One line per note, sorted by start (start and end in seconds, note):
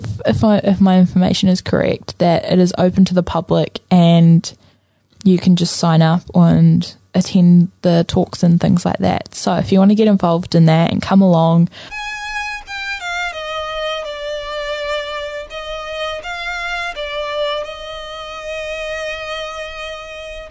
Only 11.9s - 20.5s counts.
11.90 12.61 G#5
12.67 13.00 G5
13.00 13.32 F5
13.32 14.04 D#5
14.04 15.47 D5
15.50 16.21 D#5
16.22 16.94 F5
16.95 17.63 D5
17.63 20.49 D#5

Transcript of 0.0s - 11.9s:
if I, if my information is correct, that it is open to the public and you can just sign up and attend the talks and things like that. So if you want to get involved in that and come along